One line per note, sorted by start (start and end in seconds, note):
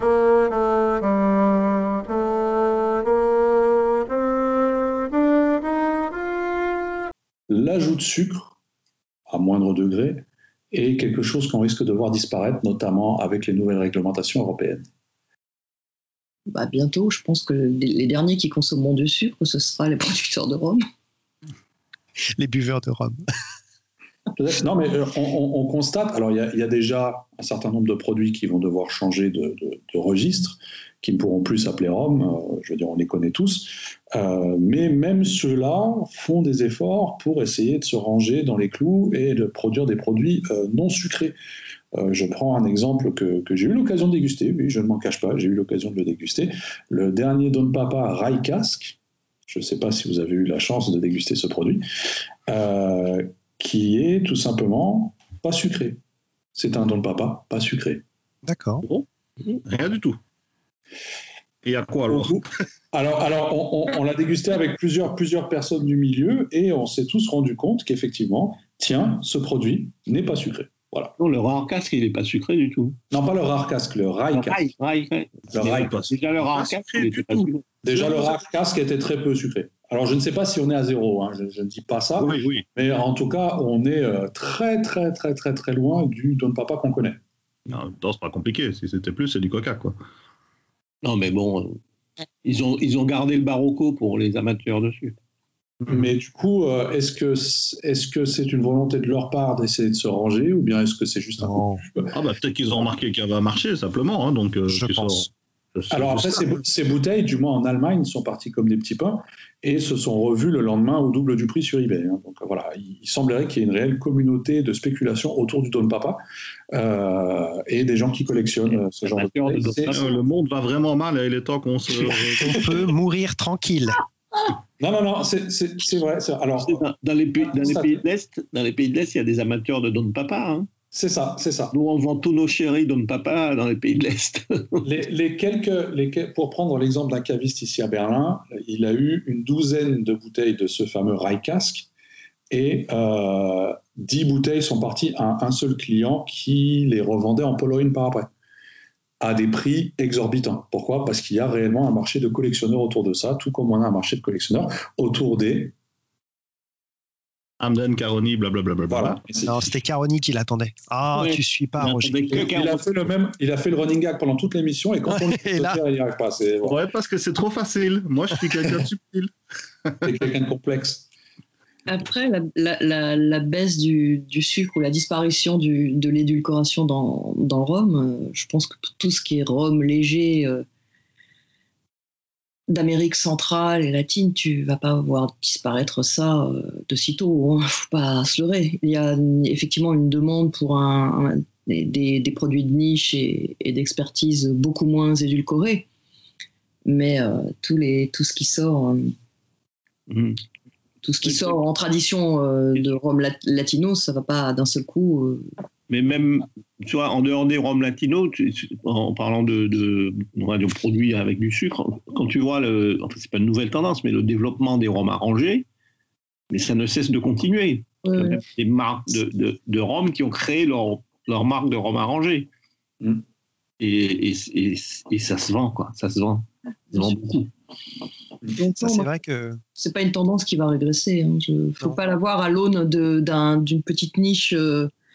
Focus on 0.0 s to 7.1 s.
0.00 0.50 A#3
0.50 1.00 A3
1.00 2.02 G3
2.08 3.04 A3
3.04 4.05 A#3
4.08 5.09 C4
5.10 5.61 D4
5.62 6.11 D#4
6.11 7.11 F4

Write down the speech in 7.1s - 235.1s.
l'ajout de sucre, à moindre degré, est quelque chose qu'on risque de voir disparaître, notamment avec les nouvelles réglementations européennes? Bah, Bientôt, je pense que les derniers qui consommeront du sucre, ce sera les producteurs de rhum. Les buveurs de rhum. Non, mais euh, on, constate, alors il y, a déjà un certain nombre de produits qui vont devoir changer de, registre, qui ne pourront plus s'appeler Rome, euh, je veux dire, on les connaît tous, euh, mais même ceux-là font des efforts pour essayer de se ranger dans les clous et de produire des produits non sucrés. je prends un exemple que, j'ai eu l'occasion de déguster, oui, je ne m'en cache pas, j'ai eu l'occasion de le déguster. Le dernier Don Papa Rai Casque, je ne sais pas si vous avez eu la chance de déguster ce produit, qui est tout simplement pas sucré. C'est un don de papa, pas sucré. D'accord. Rien du tout. Et à quoi alors Alors, alors on, l'a dégusté avec plusieurs, plusieurs personnes du milieu et on s'est tous rendu compte qu'effectivement, tiens, ce produit n'est pas sucré. Voilà. Non, le rare casque, il n'est pas sucré du tout. Non, pas le rare casque, le rail casque. Le rail, Déjà, le rare casque. Déjà, le rare casque était très peu sucré. Alors, je ne sais pas si on est à zéro, hein, je, ne dis pas ça. Oui, oui. Mais en tout cas, on est euh, très, très, très, très, très loin du Don Papa qu'on connaît. Non, c'est pas compliqué. Si c'était plus, c'est du coca, quoi. Non, mais bon, euh, ils, ont, ils ont gardé le barocco pour les amateurs dessus. Mais du coup, euh, est-ce que est-ce que c'est une volonté de leur part d'essayer de se ranger ou bien est-ce que c'est juste un Ah bah peut-être qu'ils ont remarqué qu'elle va marcher simplement, hein, donc je pense. Alors après, ces, bouteilles, du moins en Allemagne, sont parties comme des petits pains et se sont revues le lendemain au double du prix sur eBay. Hein. Donc voilà, il, semblerait qu'il y ait une réelle communauté de spéculation autour du Don Papa euh, et des gens qui collectionnent euh, ce genre de bouteilles. Le monde va vraiment mal et il est temps qu'on se... On peut mourir tranquille. Non, non, non, c'est vrai. Alors, dans, les pays, dans les pays de l'Est, dans les pays de l'Est, il y a des amateurs de Don Papa. Hein. C'est ça, c'est ça. Nous, on vend tous nos chéris Don Papa dans les pays de l'Est. les, quelques, les, pour prendre l'exemple d'un caviste ici à Berlin, il a eu une douzaine de bouteilles de ce fameux Casque et euh, dix bouteilles sont parties à un seul client qui les revendait en Pologne par après à des prix exorbitants. Pourquoi? Parce qu'il y a réellement un marché de collectionneurs autour de ça, tout comme on a un marché de collectionneurs autour des Amden, Caroni, blablabla. Voilà. Non, c'était Caroni qui l'attendait. Ah, tu suis pas, Roger. Il, a fait le même, il a fait le running gag pendant toute l'émission et quand on est là... il n'y arrive pas. Ouais, parce que c'est trop facile. Moi, je suis quelqu'un de subtil. C'est quelqu'un de complexe. Après, la, baisse du, sucre ou la disparition de l'édulcoration dans, le rhum, euh, je pense que tout ce qui est rhum léger, euh, d'Amérique centrale et latine, tu vas pas voir disparaître ça euh, de sitôt. Hein. Faut pas se leurrer. Il y a effectivement une demande pour un, des, produits de niche et, d'expertise beaucoup moins édulcorés. Mais euh, tous les, tout ce qui sort, euh, mmh. tout ce qui sort en tradition de Rome latino, ça va pas d'un seul coup mais même, tu vois, en dehors des rhums latinos, en parlant de, de, de, produits avec du sucre, quand tu vois, le, enfin, c'est pas une nouvelle tendance, mais le développement des rhums arrangés, mais ça ne cesse de continuer. Il y a des marques de, de, de rhum qui ont créé leur, leur marque de rhum arrangé. Mm. Et, et, et, ça se vend, quoi. Ça se vend. Ça se vend beaucoup. c'est vrai que c'est pas une tendance qui va régresser. Il hein. ne faut pas la voir à l'aune d'une petite niche euh,